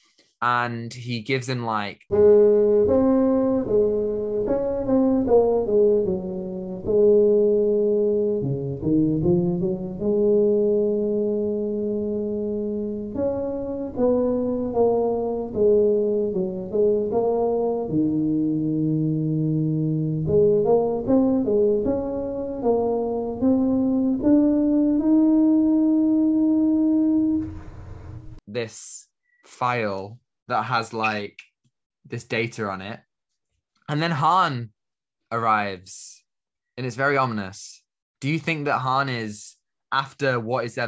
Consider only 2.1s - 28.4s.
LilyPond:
\new Staff \with { instrumentName = "tuba" } { \time 4/4 \tempo 4 = 76 gis4 c'4 gis4 cis'8 c'8 | ais8 gis8 fis4 gis2 | cis8 dis8 f8 fis8 gis2~ | gis2 cis'4 b4 |
ais4 gis4 fis8 gis8 ais4 | dis2. gis8 ais8 | c'8 gis8 cis'4 ais4 c'4 | d'4 dis'2. | }